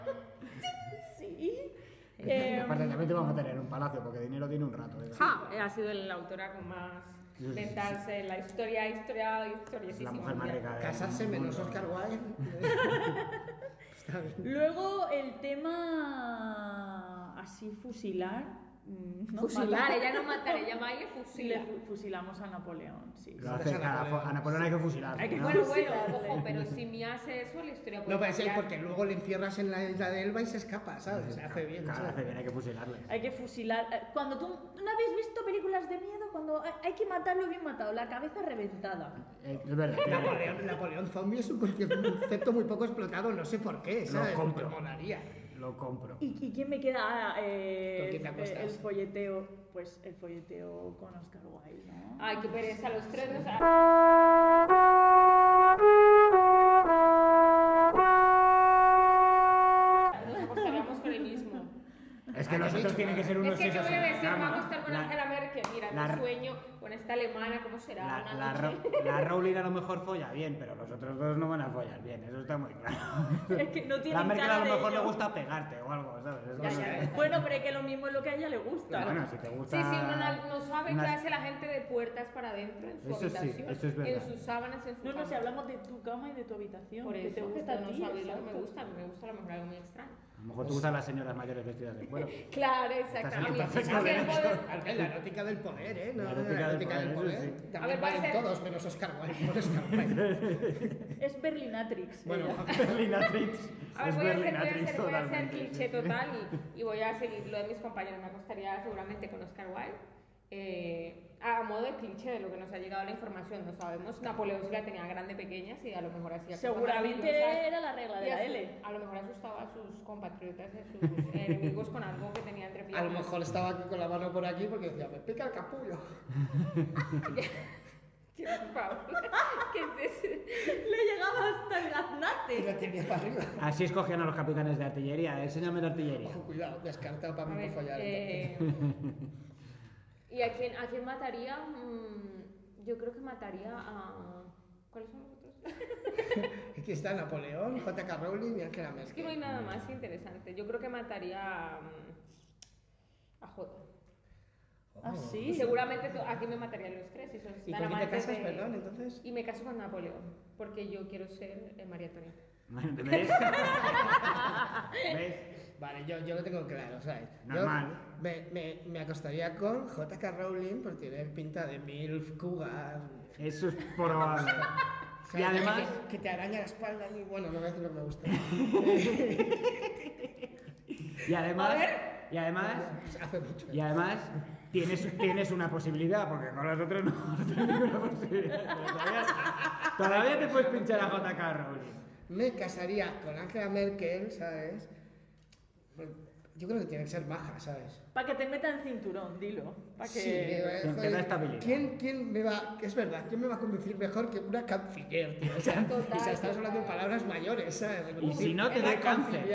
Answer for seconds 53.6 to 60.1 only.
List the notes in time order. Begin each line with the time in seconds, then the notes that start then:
53.60 E4
54.69 F#4
55.78 G#4
56.31 F#4
56.85 E4
57.95 F#4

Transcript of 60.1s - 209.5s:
nos acostaríamos con el mismo. Es que los otros tienen que ser unos Es que yo voy a decir, me voy a acostar con La- Angela Merkel. Mira, la- mi sueño con esta alemana, ¿cómo será? La, la. Ro- la Rowling a lo mejor folla bien, pero los otros dos no van a follar bien, eso está muy claro. Es que no La tienen Merkel a lo mejor le ello. gusta pegarte o algo, ¿sabes? Es Ya, ya. Bueno, pero es que lo mismo es lo que a ella le gusta. Bueno, si te Sí, gusta... sí, uno no, no sabe una- qué hace la gente de puertas para adentro en su Eso sí, habitación. eso es verdad. En sus sábanas, en su No, no, cama. si hablamos de tu cama y de tu habitación. Por que eso, te gusta no ti, lo que me gusta. Me gusta a lo mejor algo muy extraño. A lo mejor te gustan las señoras mayores vestidas de cuero. Claro, exactamente. La erótica del poder, ¿eh? Erótica del poder, sí. A También ver, va a valen todos menos Oscar Wilde. por Oscar Wilde. Es Berlinatrix. Bueno. Berlinatrix. A ver, Es voy a hacer, voy a Berlinatrix hacer, voy a hacer cliché total y, y voy a seguir lo de mis compañeros. Me acostaría seguramente con Oscar Wilde. Eh, a modo de cliché de lo que nos ha llegado la información, no sabemos. Napoleón sí la tenía grande, pequeña, y a lo mejor hacía Seguramente era la regla de la L. A lo mejor asustaba a sus compatriotas, a sus enemigos con algo que tenía entre a piernas. lo mejor estaba aquí con la mano por aquí porque decía, me pica el capullo. Le llegaba hasta el Y gaznate. la tenía para arriba. Así escogían a los capitanes de artillería. Enséñame la artillería. Ojo, cuidado, descartado para A mí por follar. eh. ¿Y a quién, a quién mataría? Mm, yo creo que mataría a... ¿Cuáles son los otros? Aquí está Napoleón, J.K. Rowling y Angela Merkel. Es que no hay nada más interesante. Yo creo que mataría a, a Jota. Ah, Y sí. seguramente tú- aquí me matarían los tres. Y, son ¿Y tan con quién te amantes casas, de- perdón, entonces? Y me caso con Napoleón, porque yo quiero ser eh, María Antonieta. ¿Ves? ¿Ves? Vale, yo, yo lo tengo claro, ¿sabes? Yo Normal. me, me, me acostaría con J.K. Rowling por tener pinta de MILF, cougar. Eso es probable. Y ¿sabes? además, Que, que te araña la espalda y bueno, no voy a decir lo que me gusta. y además, A ver. y además, Hace mucho. y además, tienes, tienes una posibilidad, porque con los otros no, ninguna posibilidad. Todavía, todavía te puedes pinchar a JK Rowling. Me casaría con Angela Merkel, ¿sabes? Yo creo que tiene que ser maja, ¿sabes? Para que te metan cinturón, dilo. Para que... Sí, eh, joder, estabilidad. ¿quién, ¿Quién me va, es verdad, quién me va a conducir mejor que una canciller, tío? O sea, Total, o sea estás hablando de palabras mayores, ¿sabes? Y si no, te da cáncer.